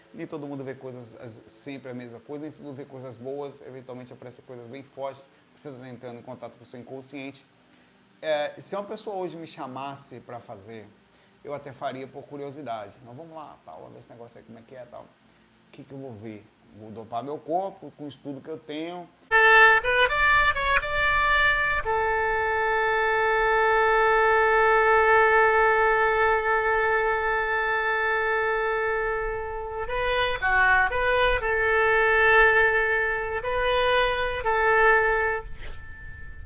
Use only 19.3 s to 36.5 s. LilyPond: \new Staff \with { instrumentName = "oboe" } { \time 4/4 \tempo 4 = 119 a'4 b'8 d''4 cis''8 d''4~ | d''4 a'2.~ | a'1~ | a'1~ |
a'1~ | a'4 b'4 fis'4 b'4 | a'1 | b'2 a'2 | }